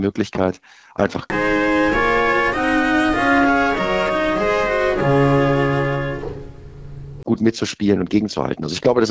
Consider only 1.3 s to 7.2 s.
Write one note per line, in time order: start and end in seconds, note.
1.30 1.91 G#3
1.30 1.91 D#4
1.30 1.92 C5
1.30 2.53 G#5
1.91 2.52 A#3
1.91 2.53 F4
1.91 2.52 C#5
2.52 3.14 C4
2.52 3.13 D#4
2.52 3.44 D#5
2.52 3.13 F#5
3.13 3.77 C#4
3.13 3.43 F4
3.13 3.74 F5
3.44 3.75 G#4
3.44 4.39 C#5
3.74 4.38 F#3
3.74 4.08 A#4
3.74 4.96 D#5
4.08 4.36 D#4
4.36 5.00 G#3
4.36 4.67 G#4
4.36 4.94 C5
4.67 4.98 F#4
4.94 6.16 G#4
4.94 6.19 C#5
5.00 6.23 C#3
5.00 6.23 F4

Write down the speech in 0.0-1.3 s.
Möglichkeit, einfach